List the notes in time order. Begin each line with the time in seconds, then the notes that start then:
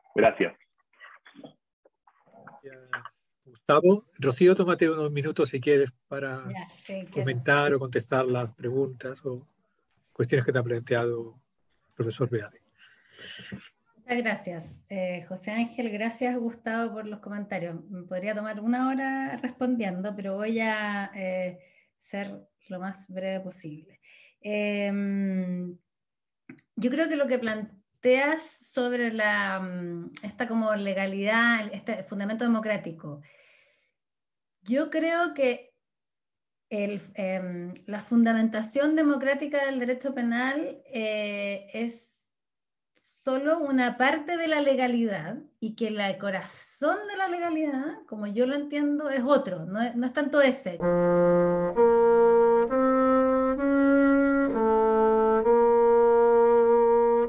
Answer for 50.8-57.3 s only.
50.80 F3
51.75 A#3
52.68 C4
53.56 C#4
54.53 A3
55.43 A#3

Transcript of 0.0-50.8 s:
Gracias. Gustavo. Rocío, tómate unos minutos si quieres para ya, sí, comentar o contestar las preguntas o cuestiones que te ha planteado el profesor Beade. Muchas gracias, eh, José Ángel. Gracias, Gustavo, por los comentarios. Me podría tomar una hora respondiendo, pero voy a eh, ser lo más breve posible. Eh, yo creo que lo que planteas sobre la, mm, esta como legalidad, este fundamento democrático, yo creo que eh, la fundamentación democrática del derecho penal eh, es solo una parte de la legalidad y que el corazón de la legalidad, como yo lo entiendo, es otro, no es, no es tanto ese.